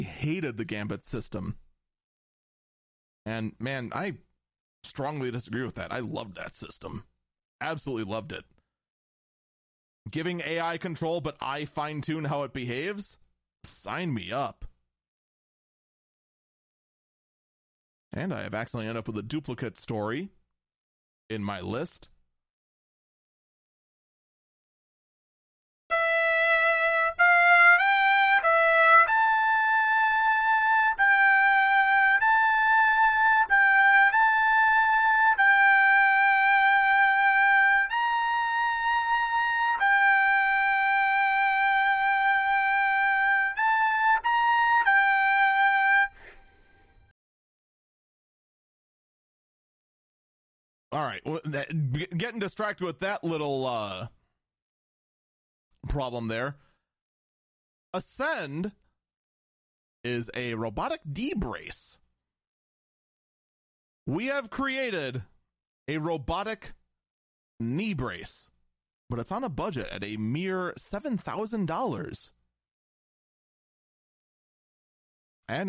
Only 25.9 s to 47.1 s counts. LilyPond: \new Staff \with { instrumentName = "trumpet" } { \time 4/4 \tempo 4 = 95 e''2 f''4 g''4 | e''4 a''2. | g''2 a''2 | g''4 a''2 g''4~ |
g''2. ais''4~ | ais''2 g''2~ | g''1 | a''4 ais''4 g''2 | }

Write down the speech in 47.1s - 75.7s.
All right, getting distracted with that little uh, problem there. Ascend is a robotic D brace. We have created a robotic knee brace, but it's on a budget at a mere $7,000. And